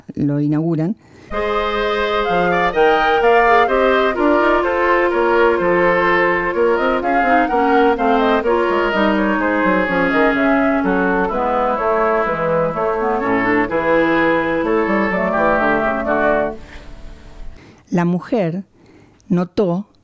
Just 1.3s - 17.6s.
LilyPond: <<
  \new Staff \with { instrumentName = "flute" } { \time 4/4 \tempo 4 = 126 dis''2 f''4 g''4 | f''4 dis''4 d''4 c''4 | cis''4 c''2 cis''8 dis''8 | f''4 fis''4 f''8 dis''8 cis''4 |
dis''8 cis''8 c''4 cis''8 dis''8 e''4 | a'4 b'4 cis''4 b'4 | cis''2 b'2 | cis''4 d''4 e''4 d''4 | }
  \new Staff \with { instrumentName = "oboe" } { \time 4/4 c''2~ c''8 d''8 dis''4 | d''4 c''4 ais'4 a'4 | ais'4 a'2 ais'4 | gis'4 ais'4 c''4 ais'4~ |
ais'4 gis'2. | fis'4 e'2.~ | e'4 a'4 gis'2 | a'4. g'4. fis'4 | }
  \new Staff \with { instrumentName = "clarinet" } { \time 4/4 gis'2. ais'4~ | ais'8 gis'8 g'4 f'2~ | f'1~ | f'8 dis'8 cis'4 c'4 f'4 |
dis'2 cis'2~ | cis'4 b4 a4 e4 | a8 b8 cis'8 d'8 e'2~ | e'4 a2. | }
  \new Staff \with { instrumentName = "bassoon" } { \time 4/4 gis2 f4 dis4 | ais4 c'4 d'8 dis'8 f'4 | ais4 f2 ais8 c'8 | cis'8 c'8 ais4 a4 ais8 gis8 |
g4 gis8 fis8 f8 dis8 cis4 | fis4 gis4 a4 gis4 | a4 a,4 e2 | a8 g8 fis8 e8 d8 cis8 d4 | }
>>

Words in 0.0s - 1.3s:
lo inauguran,